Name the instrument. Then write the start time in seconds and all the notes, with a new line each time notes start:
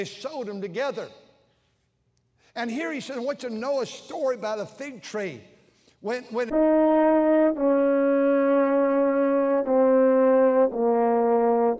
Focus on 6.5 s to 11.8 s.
horn
6.50 D#4
7.55 C#4
9.65 C4
10.72 A#3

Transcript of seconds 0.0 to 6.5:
sewed them together. And here he says, I want you to know a story about a fig tree. When, when